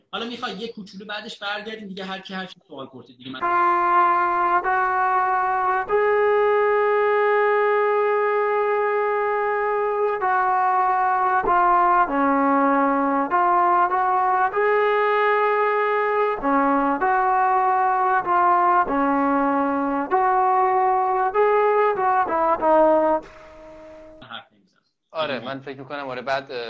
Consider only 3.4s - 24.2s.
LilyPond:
\new Staff \with { instrumentName = "trombone" } { \time 4/4 \tempo 4 = 97 f'2 fis'2 | gis'1~ | gis'2. fis'4~ | fis'4 f'4 cis'2 |
f'4 fis'4 gis'2~ | gis'4 cis'4 fis'2 | f'4 cis'2 fis'4~ | fis'4 gis'4 fis'8 e'8 dis'4 | }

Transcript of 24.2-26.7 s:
حرف نمی‌زنم. آره من فکر می‌کنم آره بعد